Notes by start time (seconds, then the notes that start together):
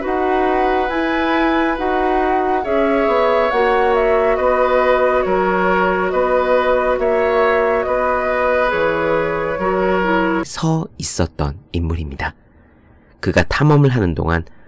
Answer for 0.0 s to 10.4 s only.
0.00 D#4 F#4 B4 F#5
0.89 E4 G#5
1.77 D#4 F#4 F#5
2.63 C#4 G#4 C#5 E5
3.07 B3
3.50 A#3 F#4 F#5
3.94 E5
4.36 B3 B4 D#5
5.22 F#3 A#4 C#5
6.09 B3 B4 D#5
6.98 A#3 C#5 E5
7.82 B3 B4 D#5
8.68 E3 G#4 C#5
9.58 F#3 F#4 A#4
10.03 E4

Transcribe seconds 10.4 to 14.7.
서 있었던 인물입니다. 그가 탐험을 하는 동안